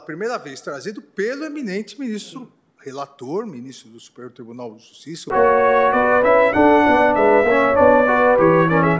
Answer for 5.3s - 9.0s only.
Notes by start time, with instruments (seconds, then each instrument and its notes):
5.30 tuba A#3, trombone F#4, horn C#5, trumpet C#5
5.92 tuba B3, horn B4, trumpet D5
6.23 tuba C#4, trombone E4, trumpet E5
6.52 trombone D4, tuba D4, horn A4, trumpet F#5
6.83 tuba B3, horn D5
7.15 tuba G#3, horn B4, trumpet E5
7.43 tuba A#3, horn C#5
7.50 trombone C#4
7.74 tuba B3, trombone D4, trumpet D5
8.07 trombone F#4, horn B4
8.37 tuba E3, trombone G4, trumpet C#5
8.69 trombone C#4, horn A#4, trumpet D5
8.82 horn G#4, trumpet E5